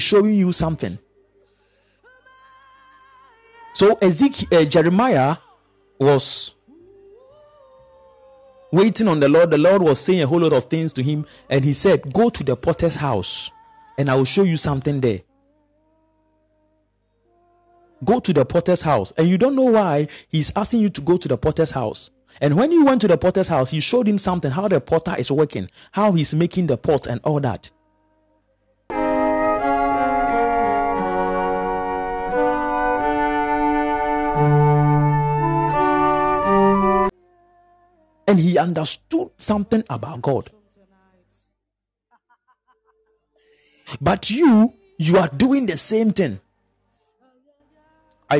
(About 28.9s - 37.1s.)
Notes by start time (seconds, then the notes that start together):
28.90 C4 D#4 G#4 D#5
29.57 C#4 F5
29.94 C4
30.29 A#3 A#4
30.63 G#3
30.97 F#3 F#5
32.30 B3 D4 B4
33.00 D4 A4
34.35 D3
35.07 A5
35.37 E4
35.72 D4 F#4 D5
36.41 G3 G4 A#5
36.73 F#4 B5